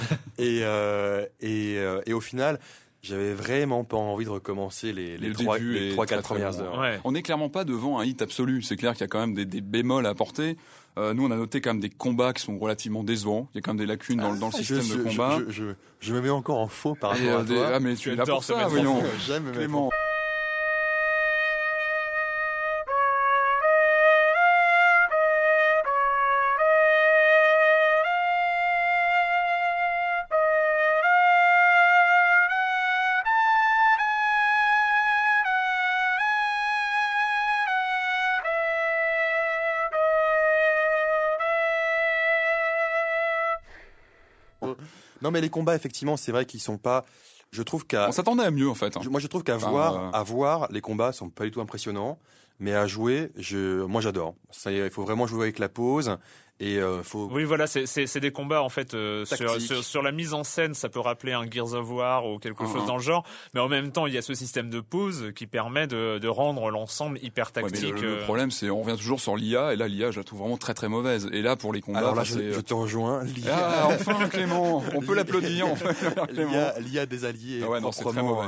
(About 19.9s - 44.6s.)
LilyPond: \new Staff \with { instrumentName = "trumpet" } { \time 4/4 \tempo 4 = 81 dis''1 | cis''4 dis''4 f''4 dis''4 | cis''4 dis''2 f''4~ | f''2 dis''4 f''4~ |
f''4 fis''4 a''4 gis''4~ | gis''4 fis''4 gis''2 | fis''4 e''2 dis''4~ | dis''4 e''2. | }